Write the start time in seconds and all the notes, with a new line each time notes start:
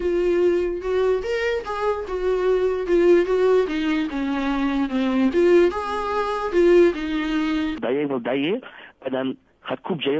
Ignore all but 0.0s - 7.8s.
0.00 F4
0.81 F#4
1.23 A#4
1.65 G#4
2.07 F#4
2.86 F4
3.25 F#4
3.67 D#4
4.09 C#4
4.89 C4
5.33 F4
5.71 G#4
6.52 F4
6.94 D#4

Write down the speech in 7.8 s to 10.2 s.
daai, ek wil daai en dan gaan koop jy